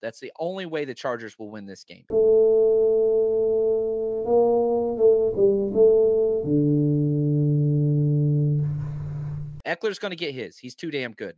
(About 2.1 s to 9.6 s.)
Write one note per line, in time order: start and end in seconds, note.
2.10 4.25 A3
4.25 4.97 A#3
4.97 5.33 A3
5.35 5.71 G3
5.73 6.43 A3
6.43 8.60 D3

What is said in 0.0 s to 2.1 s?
That's the only way the Chargers will win this game.